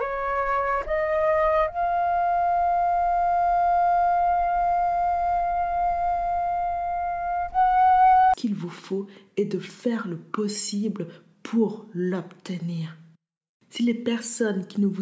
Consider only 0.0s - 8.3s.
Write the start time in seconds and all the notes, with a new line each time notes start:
0.00 C#5
0.86 D#5
1.67 F5
7.51 F#5